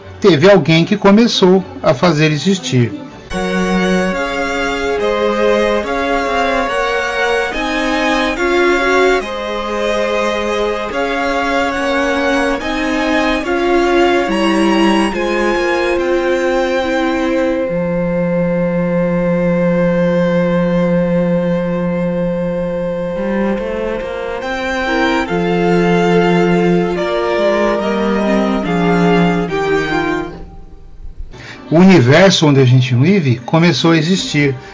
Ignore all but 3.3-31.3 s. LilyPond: <<
  \new Staff \with { instrumentName = "violin" } { \time 4/4 \tempo 4 = 71 fis''4 f''4 dis''4 f''4 | fis''4 gis''4 f''4 dis''4~ | dis''4 f''4 fis''4 gis''4 | f''4 ais''4 gis''4 g''4~ |
g''4 a''2.~ | a''1~ | a''4 g''4 f''2 | d''4 dis''4 f''4 g''4 | }
  \new Staff \with { instrumentName = "violin" } { \time 4/4 cis''2 c''4 cis''4~ | cis''4 dis''4 cis''4 c''4~ | c''4 cis''2 dis''4 | cis''2 c''2~ |
c''1~ | c''1~ | c''4. ais'8 a'2 | ais'2 gis'4 g'8 f'8 | }
  \new Staff \with { instrumentName = "viola" } { \time 4/4 ais'4 gis'2. | ais'4 dis'4 f'8 fis'8 gis'4~ | gis'2 cis'4 dis'4 | f'4 e'4 f'2 |
e'4 f'2.~ | f'1~ | f'4. e'8 f'2~ | f'4 ais8 c'8 d'4 dis'4 | }
  \new Staff \with { instrumentName = "cello" } { \time 4/4 fis4 cis'4 gis4 cis'8 c'8 | ais4 c'4 cis'4 gis4~ | gis4 cis'4 ais4 c'4 | cis'4 g4 gis8 ais8 c'4~ |
c'4 f2.~ | f2.~ f8 g8 | a8 ais8 c'4 f2 | ais8 gis8 g4 f4 dis4 | }
>>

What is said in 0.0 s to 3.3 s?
teve alguém que começou a fazer existir.